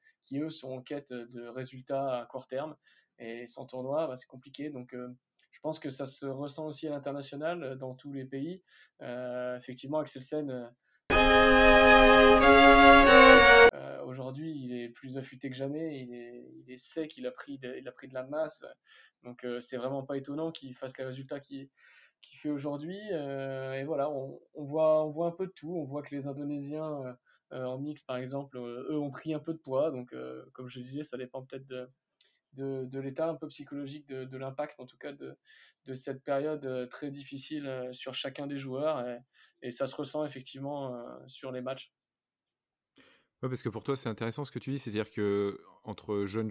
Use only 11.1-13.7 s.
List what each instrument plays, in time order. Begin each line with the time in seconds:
11.10 cello C4, viola G#4, violin D#5 G#5
12.39 cello C#4, violin C#5 F5
13.05 cello C4, viola A#4, violin F#5
13.37 cello A#3